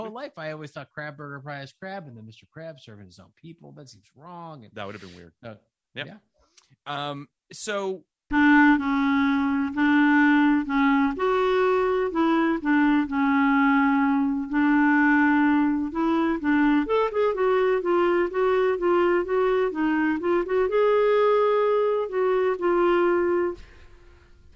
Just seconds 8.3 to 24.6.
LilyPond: \new Staff \with { instrumentName = "clarinet" } { \time 4/4 \tempo 4 = 126 d'4 cis'2 d'4~ | d'4 cis'4 fis'2 | e'4 d'4 cis'2~ | cis'4 d'2. |
e'4 d'4 a'8 gis'8 fis'4 | f'4 fis'4 f'4 fis'4 | dis'4 f'8 fis'8 gis'2~ | gis'4 fis'4 f'2 | }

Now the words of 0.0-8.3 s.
whole life I always thought crab burger is crab, and then Mr. Crab serving his own people. That seems wrong. And That would have been weird. uh, Yep. yeah, Um, so